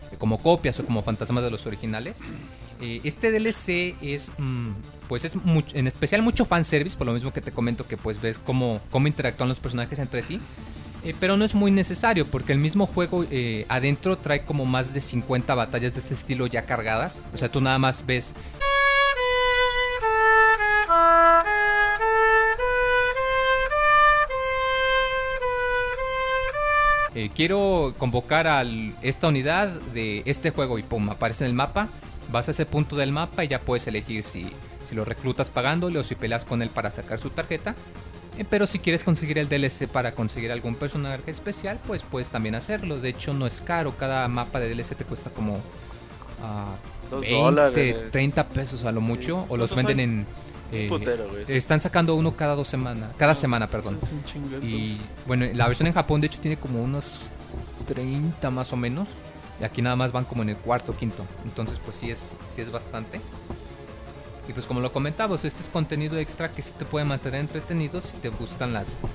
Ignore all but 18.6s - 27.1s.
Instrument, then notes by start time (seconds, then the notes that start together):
oboe
18.60 C#5
19.15 B4
20.01 A4
20.58 G#4
20.87 E4
21.44 G#4
21.99 A4
22.58 B4
23.14 C5
23.69 D5
24.29 C5
25.40 B4
25.97 C5
26.52 D5